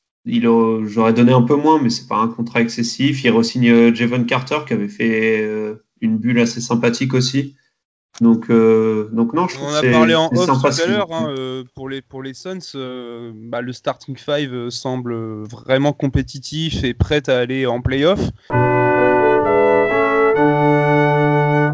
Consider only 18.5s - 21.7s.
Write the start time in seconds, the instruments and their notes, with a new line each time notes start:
18.50 tuba B2, trombone D4, horn F#4, trumpet B4
18.97 tuba B3
19.19 tuba A3
19.42 tuba G#3, horn B4, trumpet E5
19.88 tuba A3, trombone C#4, horn A4
20.34 tuba D3, trombone D4, trumpet F#5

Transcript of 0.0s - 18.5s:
Il a- j'aurais donné un peu moins, mais c'est pas un contrat excessif. Il re-signe euh, Javon Carter qui avait fait euh, une bulle assez sympathique aussi. Donc euh, donc non, je On a parlé en off tout à l'heure. hein, euh, pour, les, pour les Suns, euh, bah, le starting five semble vraiment compétitif et prêt à aller en playoff.